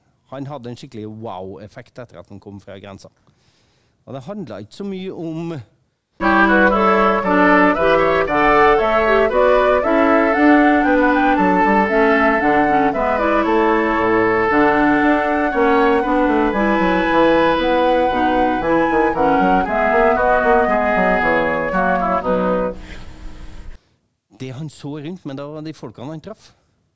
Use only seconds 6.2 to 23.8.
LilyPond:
<<
  \new Staff \with { instrumentName = "flute" } { \time 4/4 \tempo 4 = 116 cis''8 b'8 cis''4 d''4 e''4 | fis''4 e''4 d''4 e''4 | fis''4 g''16 fis''16 g''8 a''4 e''4 | fis''4 e''8 d''8 cis''2 |
fis''1 | gis''2 fis''2 | gis''4 fis''4 e''4 dis''4~ | dis''4 cis''2 b'4 | }
  \new Staff \with { instrumentName = "oboe" } { \time 4/4 g'8 fis'8 e'4 a'4 b'8 cis''8 | d''4 cis''4 b'4 a'4~ | a'4 b'4 a'2~ | a'4 b'4 a'2~ |
a'2 cis''4 b'4~ | b'1~ | b'4 ais'4 gis'4 fis'4 | gis'2 fis'8 e'8 dis'4 | }
  \new Staff \with { instrumentName = "clarinet" } { \time 4/4 e'4 a'4 d'4 g'4 | a'4. g'8 fis'4 e'4 | d'2. cis'4 | d'8 cis'8 b8 e'2~ e'8 |
d'2 cis'4 d'4 | e'2. dis'4 | e'4 cis'4 b2~ | b2 ais4 fis4 | }
  \new Staff \with { instrumentName = "bassoon" } { \time 4/4 g2 fis4 e4 | d4 a4 b4 cis'4 | d'4 b4 fis8 g8 a4 | d4 gis4 a4 a,4 |
d4 d'4 ais4 b8 a8 | g8 fis8 e4 b4 b,4 | e8 dis8 e8 fis8 gis8 ais8 b8 ais8 | gis8 fis8 e4 fis4 b,4 | }
>>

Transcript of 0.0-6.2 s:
Han hadde en skikkelig wow-effekt etter at han kom fra grensa. Og det handla ikke så mye om